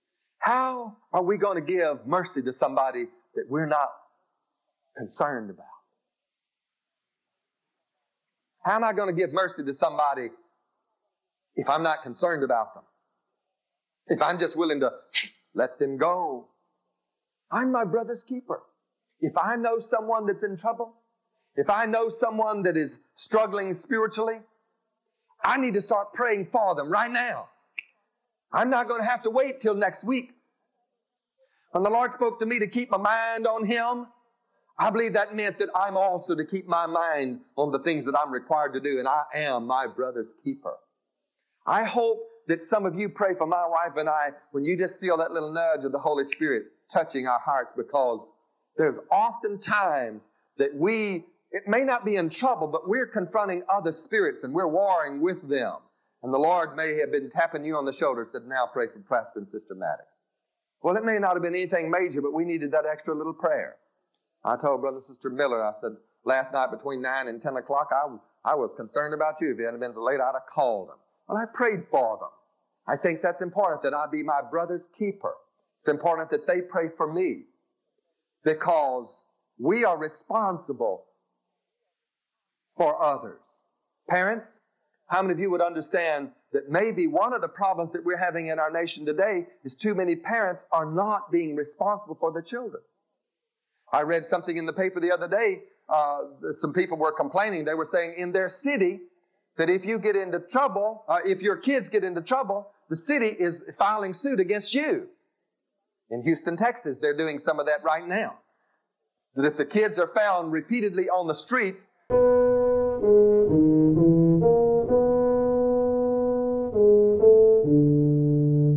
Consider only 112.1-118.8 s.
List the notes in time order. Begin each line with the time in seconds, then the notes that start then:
112.10 B3
113.01 G#3
113.48 D#3
113.95 E3
114.40 A#3
114.88 B3
116.72 G#3
117.19 A3
117.63 D3